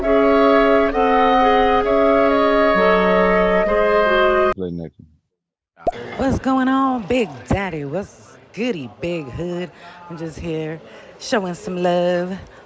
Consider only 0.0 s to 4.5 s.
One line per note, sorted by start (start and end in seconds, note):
0.00 0.91 C#4
0.00 0.91 G#4
0.00 0.92 C#5
0.00 0.91 E5
0.91 1.83 C4
0.91 1.36 A4
0.91 1.83 D#5
0.91 1.82 F#5
1.40 2.75 G#4
1.83 2.73 C#4
1.83 3.66 C#5
1.83 2.29 E5
2.29 4.52 D#5
2.73 3.64 F#3
2.73 3.66 A4
3.65 4.52 G#3
3.65 4.05 G#4
3.65 4.52 C5
4.05 4.51 F#4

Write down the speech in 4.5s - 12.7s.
play the next one. What's going on, Big Daddy? What's goody, Big Hood? I'm just here showing some love.